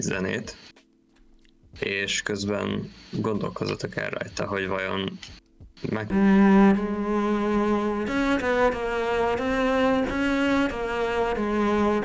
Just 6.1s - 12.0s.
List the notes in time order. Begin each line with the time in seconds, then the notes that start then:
6.10 G3
6.75 G#3
8.07 C#4
8.40 B3
8.72 A#3
9.38 C4
10.09 C#4
10.69 A#3
11.36 G#3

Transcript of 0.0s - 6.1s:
zenét, és közben gondolkozzatok el rajta, hogy vajon meg